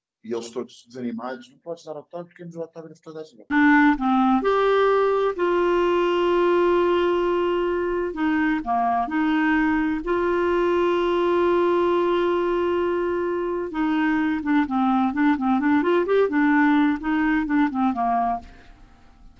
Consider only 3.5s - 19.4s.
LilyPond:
\new Staff \with { instrumentName = "clarinet" } { \time 4/4 \tempo 4 = 129 d'4 c'4 g'2 | f'1~ | f'2 dis'4 ais4 | dis'2 f'2~ |
f'1~ | f'2 dis'4. d'8 | c'4 d'8 c'8 d'8 f'8 g'8 d'8~ | d'4 dis'4 d'8 c'8 ais4 | }